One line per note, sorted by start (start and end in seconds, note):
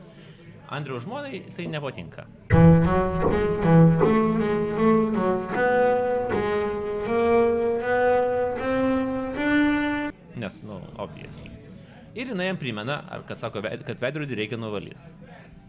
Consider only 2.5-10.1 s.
2.51 2.85 E3
2.85 3.23 F#3
3.31 3.63 G#3
3.63 4.01 E3
4.04 4.39 A3
4.39 4.77 G#3
4.77 5.14 A3
5.14 5.52 F#3
5.55 6.31 B3
6.32 7.06 G#3
7.06 7.82 A#3
7.82 8.58 B3
8.59 9.35 C4
9.36 10.10 D4